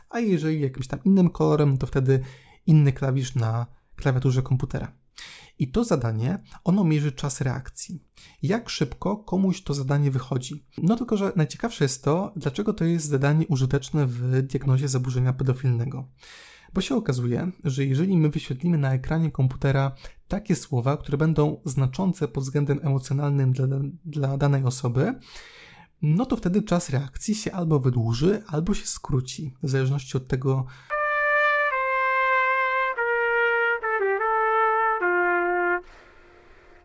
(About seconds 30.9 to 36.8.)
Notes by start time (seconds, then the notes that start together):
30.90 D5
31.71 C5
32.97 A#4
33.82 A4
34.00 G4
34.19 A4
35.01 F4